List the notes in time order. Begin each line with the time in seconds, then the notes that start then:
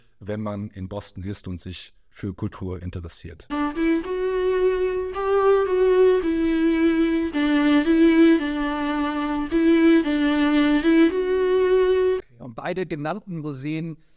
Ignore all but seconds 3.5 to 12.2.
3.50 D4
3.75 E4
4.04 F#4
5.14 G4
5.65 F#4
6.22 E4
7.33 D4
7.85 E4
8.39 D4
9.51 E4
10.04 D4
10.83 E4
11.10 F#4